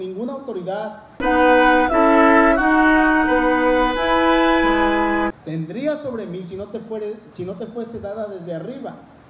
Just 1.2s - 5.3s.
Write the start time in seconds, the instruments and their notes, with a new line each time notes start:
1.20 bassoon B3, clarinet D#4, oboe B4, flute F#5
1.89 bassoon C#4, clarinet E4, oboe A4, flute E5
2.55 clarinet D#4, bassoon D#4, oboe F#4, flute F#5
3.27 bassoon B3, oboe B4
3.94 bassoon E4, clarinet E4, flute G#5
4.63 bassoon G#3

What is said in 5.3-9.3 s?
tendría sobre mí si no te, fuere, si no te fuese dada desde arriba.